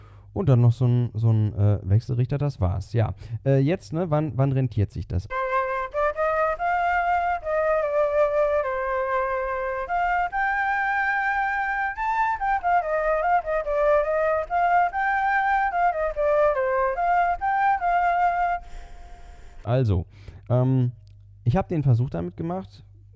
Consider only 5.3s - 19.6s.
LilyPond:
\new Staff \with { instrumentName = "flute" } { \time 4/4 \tempo 4 = 144 c''4. d''8 dis''4 f''4~ | f''4 dis''4 d''2 | c''2. f''4 | g''1 |
a''4 g''8 f''8 dis''4 f''8 dis''8 | d''4 dis''4 f''4 g''4~ | g''4 f''8 dis''8 d''4 c''4 | f''4 g''4 f''2 | }